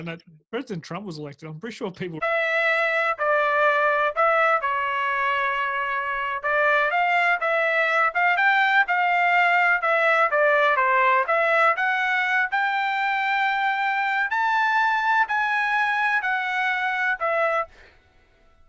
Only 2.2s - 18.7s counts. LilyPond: \new Staff \with { instrumentName = "trumpet" } { \time 4/4 \tempo 4 = 124 e''2 d''2 | e''4 cis''2.~ | cis''8. d''4 f''4 e''4~ e''16~ | e''16 f''8 g''4 f''2 e''16~ |
e''8. d''4 c''4 e''4 fis''16~ | fis''4~ fis''16 g''2~ g''8.~ | g''4 a''2 gis''4~ | gis''4 fis''2 e''4 | }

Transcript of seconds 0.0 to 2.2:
no, President Trump was elected. I'm pretty sure people